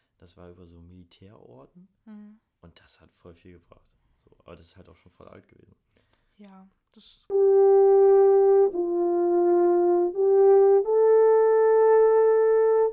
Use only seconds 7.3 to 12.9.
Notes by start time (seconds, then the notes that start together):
7.30 G4
8.73 F4
10.14 G4
10.84 A4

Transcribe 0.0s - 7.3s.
das war über so Militärorden Mhm. und das hat voll viel gebracht. So, aber das ist halt auch schon voll alt gewesen. Ja, das